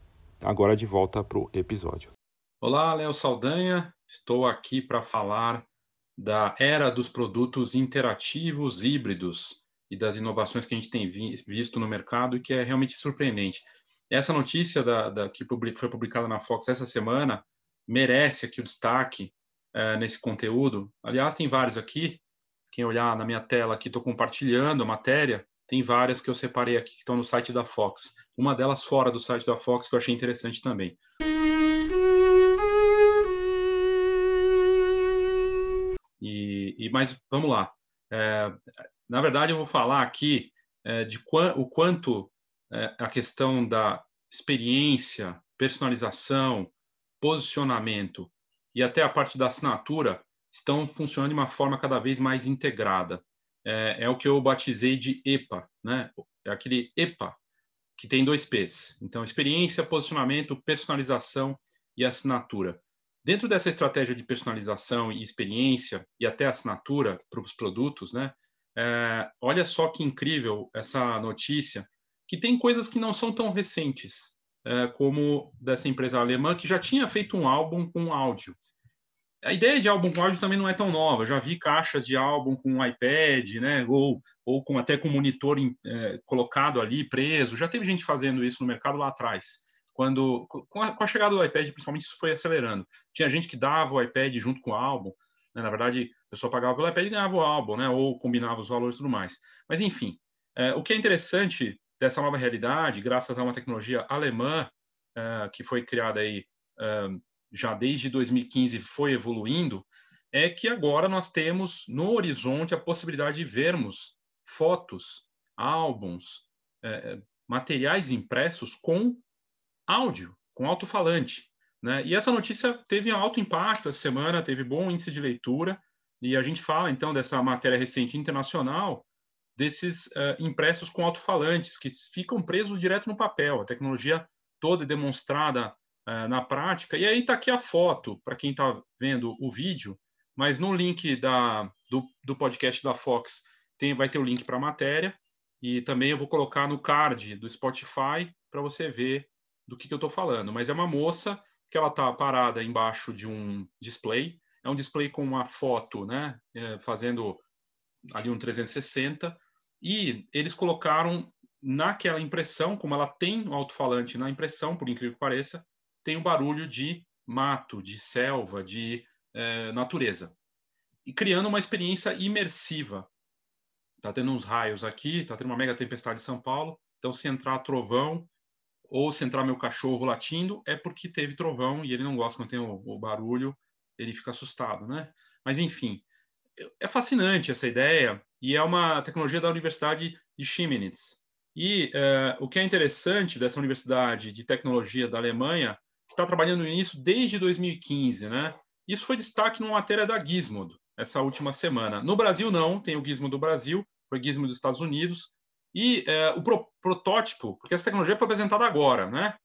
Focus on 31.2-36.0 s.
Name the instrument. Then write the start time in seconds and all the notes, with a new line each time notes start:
viola
31.20 D#4
31.89 F#4
32.58 G#4
33.23 F#4